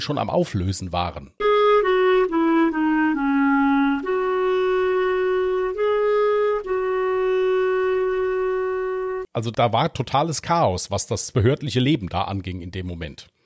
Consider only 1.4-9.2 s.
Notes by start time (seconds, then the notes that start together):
1.40 G#4
1.83 F#4
2.29 E4
2.71 D#4
3.14 C#4
4.02 F#4
5.74 G#4
6.64 F#4